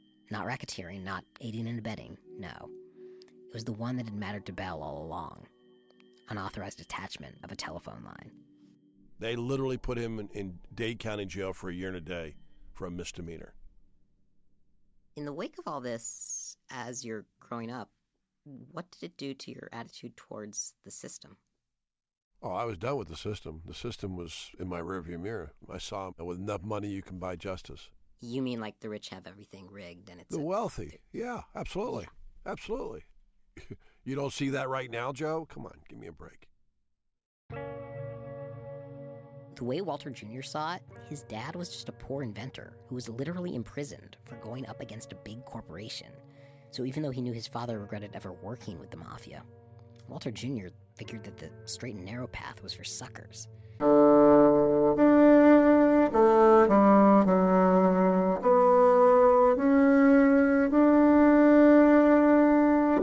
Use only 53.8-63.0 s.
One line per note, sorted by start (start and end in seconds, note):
53.80 54.95 D3
54.95 56.11 D4
56.12 56.68 A3
56.68 57.25 G3
57.25 58.40 F#3
58.42 59.56 B3
59.56 60.70 C#4
60.70 63.01 D4